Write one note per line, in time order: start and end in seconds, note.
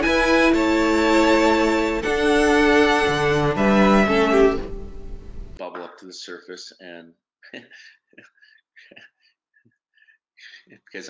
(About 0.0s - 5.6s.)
0.00 2.02 E4
0.00 0.52 E4
0.00 0.54 B4
0.00 0.52 G#5
0.52 2.03 A3
0.52 2.01 C#5
0.52 2.02 A5
2.01 4.04 D4
2.01 3.06 D4
2.01 3.52 A4
2.01 3.53 F#5
3.08 3.55 D3
3.55 4.06 G3
3.55 4.06 B4
3.55 4.57 E5
4.06 4.57 A3
4.06 4.57 C#4
4.06 4.31 A4
4.31 4.57 G4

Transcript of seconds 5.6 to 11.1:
bubble up to the surface and because